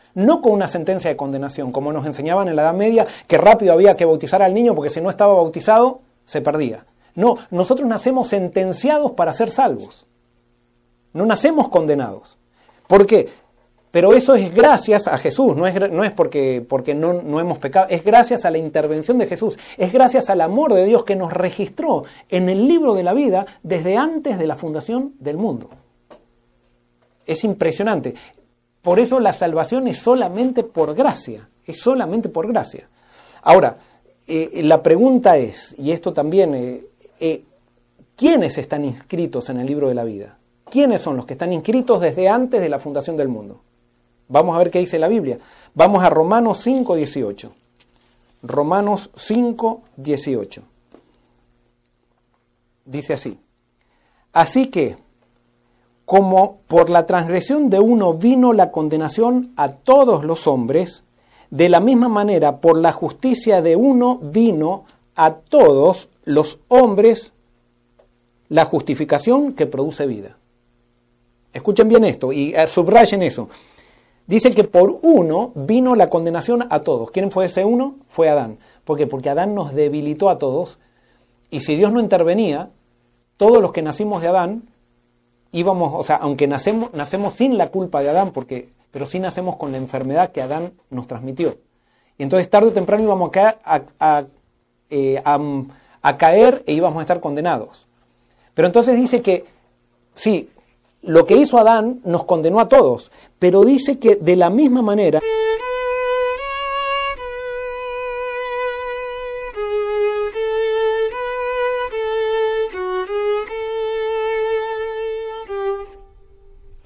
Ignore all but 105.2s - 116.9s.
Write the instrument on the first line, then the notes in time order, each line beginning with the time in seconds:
violin
105.20 A4
105.59 B4
106.37 C#5
107.16 B4
109.53 G#4
110.33 A4
111.11 B4
111.90 A4
112.73 F#4
113.07 G#4
113.49 A4
115.46 G4